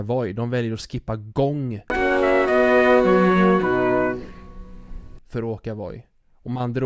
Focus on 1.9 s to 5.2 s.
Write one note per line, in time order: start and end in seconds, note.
1.90 2.48 A#3
1.90 2.48 C#4
1.90 4.19 F#4
1.90 2.18 F#5
2.21 2.47 E5
2.47 3.04 B3
2.47 3.32 B3
2.47 3.03 D#5
3.04 3.60 F#3
3.04 3.61 C#5
3.33 3.61 A#3
3.61 4.18 B2
3.61 4.17 D#4
3.61 4.17 B4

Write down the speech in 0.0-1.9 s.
Voi, de väljer att skippa gång